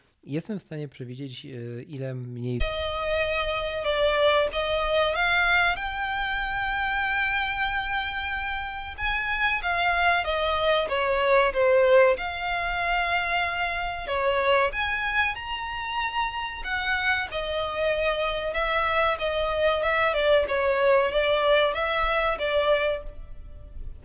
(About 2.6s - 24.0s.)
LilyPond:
\new Staff \with { instrumentName = "violin" } { \time 4/4 \tempo 4 = 94 dis''2 d''4 dis''4 | f''4 g''2.~ | g''2 gis''4 f''4 | dis''4 cis''4 c''4 f''4~ |
f''2 cis''4 gis''4 | ais''2 fis''4 dis''4~ | dis''4 e''4 dis''4 e''8 d''8 | cis''4 d''4 e''4 d''4 | }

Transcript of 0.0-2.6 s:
jestem w stanie przewidzieć, e, ile mniej